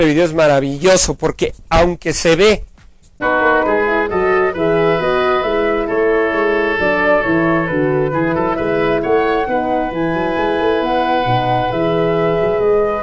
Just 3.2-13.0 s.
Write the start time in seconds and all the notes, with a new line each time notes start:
3.20 B3 D#4 F#4 B4
3.40 A#3
3.66 G#3 G#4
3.86 E4
4.09 F#3 F#4 A4 D#5
4.53 E3 G#4 B4 E5
4.98 B3 F#4 D#5
5.42 G#3 E4 E5
5.86 A3 A4 C#5
6.33 G#3
6.79 F#3 D4 D5
7.22 E3 E4 C#5
7.66 D3 F#4 B4
8.12 E3 E4 G#4
8.34 F#3 A4
8.54 G#3 B4 E5
9.02 A3 C#5 F#5
9.47 B3 D#4 B4
9.91 E3 E4 G#5
10.13 F#3
10.36 G#3
10.59 A3
10.80 B3 F#5
11.24 B2 D#4
11.70 E3 G#4 E5
12.40 F#3
12.59 G#3 D#5